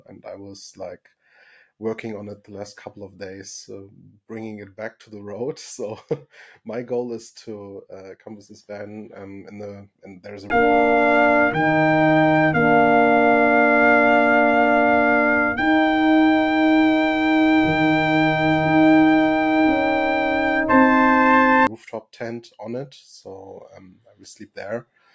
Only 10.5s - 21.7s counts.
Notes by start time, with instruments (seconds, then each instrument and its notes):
10.50 tuba A#3, horn D4, trumpet A#4 F5
11.51 tuba D#3, horn D#4, trumpet G5
12.53 tuba A#3, horn D4, trumpet F5
15.56 tuba D#4, horn D#4, trumpet G5
17.64 tuba D#3
18.64 tuba D#4
19.67 tuba C#4
20.68 tuba C4, trumpet C5 A5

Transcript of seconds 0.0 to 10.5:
And I was like, working on it the last couple of days, uh, bringing it back to the road. So my goal is to uh, come with this van um, in the and there's a